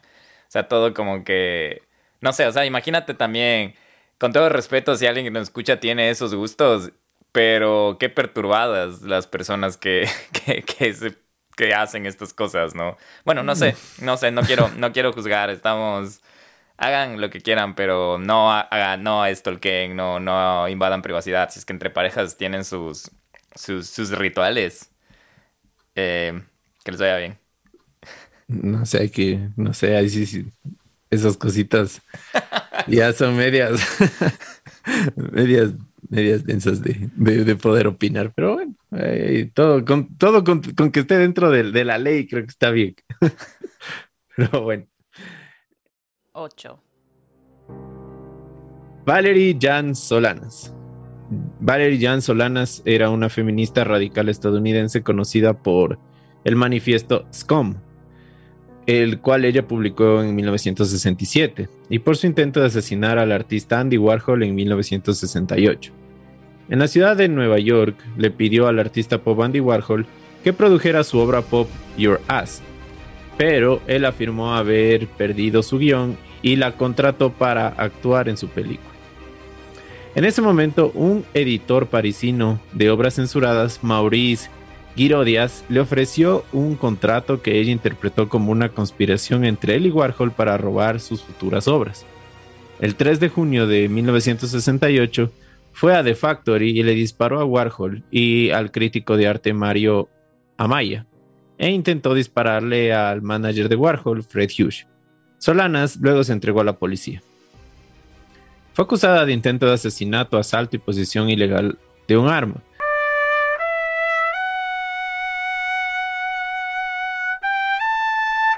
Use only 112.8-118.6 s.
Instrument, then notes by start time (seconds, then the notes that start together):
trumpet
112.80 D5
113.58 E5
114.32 F#5
117.42 G5
117.79 A5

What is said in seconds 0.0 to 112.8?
O sea, todo como que, no sé, o sea, imagínate también con todo respeto, si alguien que nos escucha tiene esos gustos, pero qué perturbadas las personas que, que, hacen estas cosas, ¿no? Bueno, no sé, no sé, no quiero, no quiero juzgar, estamos... Hagan lo que quieran, pero no hagan, no stalken, no, no invadan privacidad. Si es que entre parejas tienen sus, sus, rituales, eh, que les vaya bien. No sé, que, no sé, ahí sí, sí esas cositas ya son medias, medias, medias densas de, poder opinar, pero bueno, todo, con, todo con, que esté dentro de, la ley, creo que está bien. pero bueno. 8. Valerie Jan Solanas. Valerie Jan Solanas era una feminista radical estadounidense conocida por el manifiesto SCOM, el cual ella publicó en 1967, y por su intento de asesinar al artista Andy Warhol en 1968. En la ciudad de Nueva York le pidió al artista pop Andy Warhol que produjera su obra pop Your Ass, pero él afirmó haber perdido su guion y la contrató para actuar en su película. En ese momento, un editor parisino de obras censuradas, Maurice Girodias le ofreció un contrato que ella interpretó como una conspiración entre él y Warhol para robar sus futuras obras. El 3 de junio de 1968 fue a The Factory y le disparó a Warhol y al crítico de arte Mario Amaya, e intentó dispararle al manager de Warhol, Fred Hughes. Solanas luego se entregó a la policía. Fue acusada de intento de asesinato, asalto y posesión ilegal de un arma.